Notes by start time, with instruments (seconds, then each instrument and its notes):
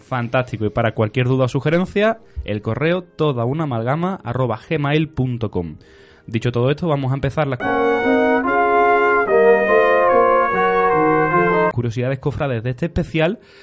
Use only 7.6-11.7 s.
7.60 tuba A#3, trombone C#4, horn A#4, trumpet F#5
8.02 tuba C4, trombone D#4
8.42 tuba C#4, trombone F4, horn G#4, trumpet F5
9.26 tuba G3, trombone A#3, horn A#4, trumpet D#5
9.65 tuba A3, trombone F4, horn C5
10.08 tuba A#3, trumpet C#5
10.48 tuba F#3, trombone F#4, horn A#4
10.90 tuba D#3, trumpet C5
11.30 tuba F3, trombone F4, horn A4
11.52 trombone D#4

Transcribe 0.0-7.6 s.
Fantástico. Y para cualquier duda o sugerencia, el correo toda una amalgama gmail.com. Dicho todo esto, vamos a empezar las